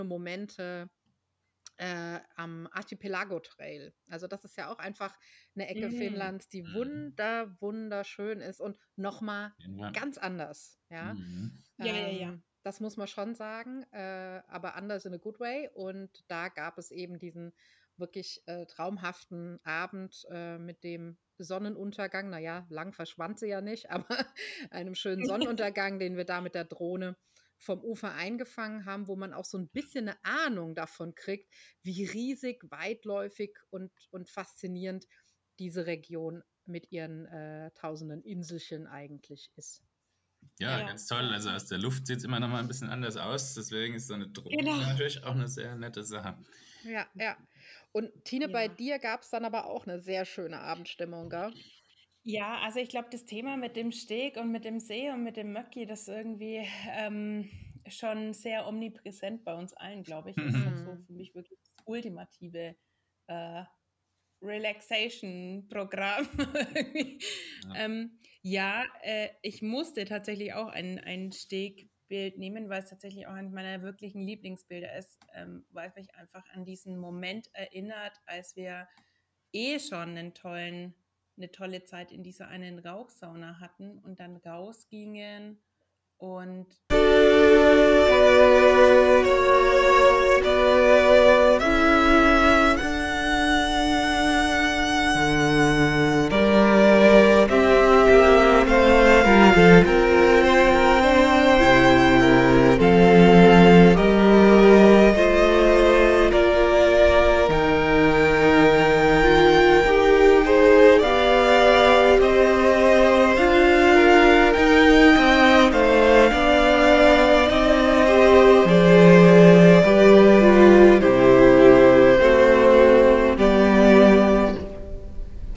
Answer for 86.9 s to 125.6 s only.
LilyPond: <<
  \new Staff \with { instrumentName = "violin" } { \time 4/4 \tempo 4 = 51 d''2 cis''4 d''4 | e''4 fis''2. | d''4 e''4 f''4 g''4~ | g''4. f''4 dis''4.~ |
dis''8 d''4 g''2~ g''8~ | g''8 f''4 dis''4 f''4 g''8~ | g''8 f''4. dis''4 d''4~ | d''4 c''2 d''4 | }
  \new Staff \with { instrumentName = "violin" } { \time 4/4 a'4 b'4 cis''4 b'4 | a'1 | ais'4 g'4 c''8 ais'16 a'16 ais'8 c''16 ais'16 | c''4 ais'8 a'4 ais'4 c''8~ |
c''8 ais'2.~ ais'8 | c''8 d''4 c''4. ais'4 | dis''8 c''8 d''4. c''4. | b'4 g'4 fis'4 g'4 | }
  \new Staff \with { instrumentName = "viola" } { \time 4/4 fis'1 | e'4 d'2.~ | d'4 c'4. f'4. | d'8 e'4 c'4 g'4 f'8~ |
f'4. dis'4. f'8 g'8 | gis'8 g'2 f'4 dis'8~ | dis'4 d'4 dis'8 g'8 gis'4 | g'8 f'8 e'4 a4 b4 | }
  \new Staff \with { instrumentName = "cello" } { \time 4/4 d'4 b4 ais4 b4 | cis'4 d'2 d4 | g4 c'8 ais8 a8 g16 f16 c'4~ | c'8 c4 f4 g4 a8~ |
a8 ais4 dis2 dis'8~ | dis'8 b4 c'4 d'4 dis'8 | c'8 a8 b4 c'4 f4 | g4 c4 c'4 g4 | }
>>